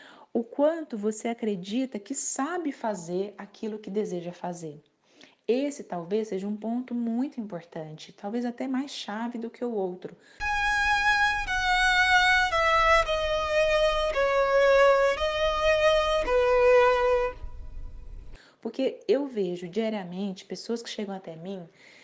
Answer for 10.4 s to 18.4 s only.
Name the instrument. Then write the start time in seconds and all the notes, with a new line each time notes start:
violin
10.40 G#5
11.46 F#5
12.51 E5
13.05 D#5
14.14 C#5
15.17 D#5
16.25 B4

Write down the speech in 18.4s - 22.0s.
porque eu vejo diariamente pessoas que chegam até mim